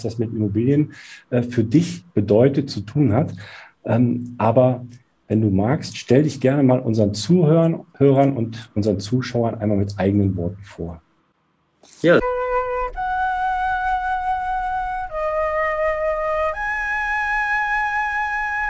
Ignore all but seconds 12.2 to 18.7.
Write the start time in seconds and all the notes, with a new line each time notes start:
12.20 B4
12.94 F#5
15.09 D#5
16.53 G#5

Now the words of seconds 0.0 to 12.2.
das mit Immobilien äh, für dich bedeutet, zu tun hat. Ähm, aber wenn du magst, stell dich gerne mal unseren Zuhörern Hörern und unseren Zuschauern einmal mit eigenen Worten vor. Ja,